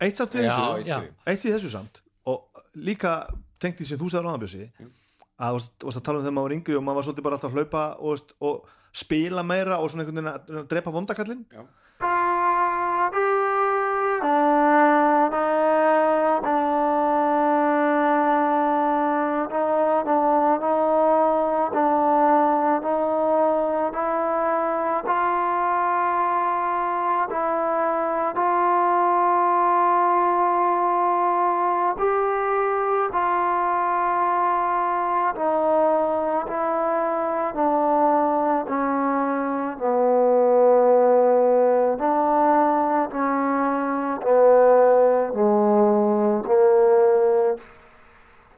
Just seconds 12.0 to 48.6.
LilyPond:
\new Staff \with { instrumentName = "trombone" } { \time 4/4 \tempo 4 = 54 f'4 g'4 d'4 dis'4 | d'2~ d'8. dis'8 d'8 dis'16~ | dis'8. d'4 dis'4 e'4 f'16~ | f'4.~ f'16 e'4 f'4~ f'16~ |
f'2 g'4 f'4~ | f'4 dis'4 e'4 d'4 | cis'4 b2 d'4 | cis'4 b4 gis4 ais4 | }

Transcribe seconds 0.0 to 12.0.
Eitt samt við Já, þessu. eitt í þessu samt. Og líka tengt því sem þú sagði ráðanbjössi að þú varst- að tala um þegar maður var yngri og maður var svolítið bara alltaf að hlaupa og, og spila meira og svona einhvern veginn að drepa vondakallin Já.